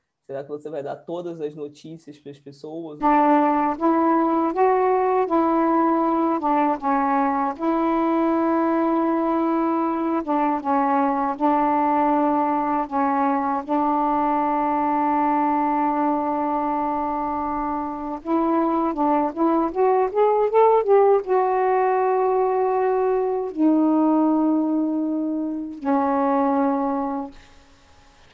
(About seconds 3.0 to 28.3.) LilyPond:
\new Staff \with { instrumentName = "saxophone" } { \time 4/4 \tempo 4 = 79 d'4 e'4 fis'4 e'4~ | e'8 d'8 cis'4 e'2~ | e'4. d'8 cis'4 d'4~ | d'4 cis'4 d'2~ |
d'1 | e'4 d'8 e'8 fis'8 gis'8 a'8 g'8 | fis'2. dis'4~ | dis'2 cis'2 | }